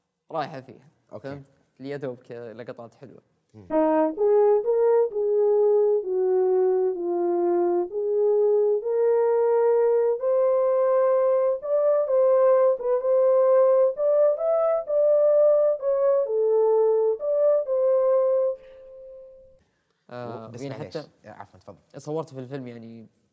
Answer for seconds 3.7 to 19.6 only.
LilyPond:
\new Staff \with { instrumentName = "horn" } { \time 4/4 \tempo 4 = 129 dis'4 gis'4 ais'4 gis'4~ | gis'4 fis'2 f'4~ | f'4 gis'2 ais'4~ | ais'2 c''2~ |
c''4 d''4 c''4. b'8 | c''2 d''4 e''4 | d''2 cis''4 a'4~ | a'4 d''4 c''2 | }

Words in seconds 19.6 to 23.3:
آه بس يعني حتى؟ آه، عفوا تفضل. صورت في الفيلم يعني